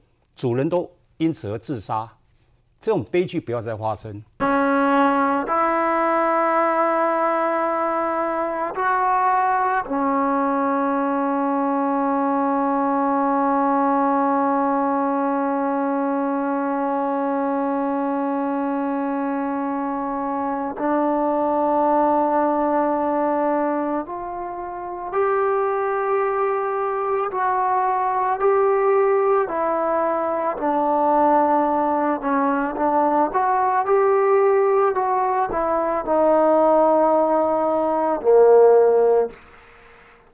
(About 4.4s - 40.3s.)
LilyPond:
\new Staff \with { instrumentName = "trombone" } { \time 4/4 \tempo 4 = 55 cis'4 e'2. | fis'4 cis'2.~ | cis'1~ | cis'2. d'4~ |
d'2 f'4 g'4~ | g'4 fis'4 g'4 e'4 | d'4. cis'8 d'8 fis'8 g'4 | fis'8 e'8 dis'2 ais4 | }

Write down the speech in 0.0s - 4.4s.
主人都因此而自杀，这种悲剧不要再发生。